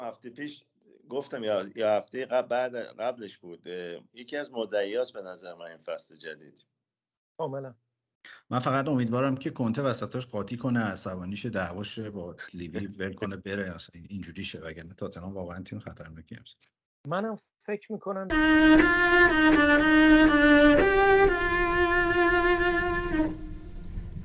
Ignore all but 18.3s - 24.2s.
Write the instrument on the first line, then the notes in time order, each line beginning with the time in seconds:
cello
18.30 D#4
18.81 F4
19.29 D#4
19.55 D4
19.79 D#4
20.28 D4
20.80 G4
21.28 F4
23.12 D#4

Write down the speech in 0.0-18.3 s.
هفته پیش گفتم یا, یا هفته قبل بعد قبلش بود. یکی از مدعیاست به نظر من این فصل جدید. کاملا من فقط امیدوارم که کنته وسطاش قاطی کنه عصبانیش دعواش با لیوی ول کنه بره. اینجوری شه وگرنه تاتنام واقعا تیم خطرناکی امسال. منم فکر می‌کنم